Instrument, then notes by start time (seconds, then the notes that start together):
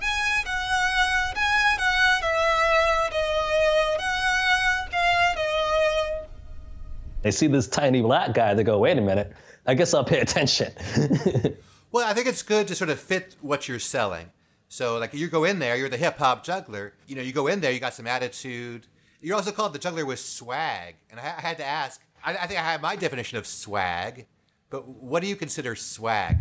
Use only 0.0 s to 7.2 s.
violin
0.00 G#5
0.45 F#5
1.35 G#5
1.78 F#5
2.21 E5
3.11 D#5
3.98 F#5
4.92 F5
5.35 D#5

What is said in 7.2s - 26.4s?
they see this tiny black guy. They go, wait a minute, I guess I'll pay attention. well, I think it's good to sort of fit what you're selling. So like you go in there, you're the hip hop juggler. You know, you go in there, you got some attitude. You're also called the juggler with swag. And I, I had to ask, I, I think I have my definition of swag, but what do you consider swag?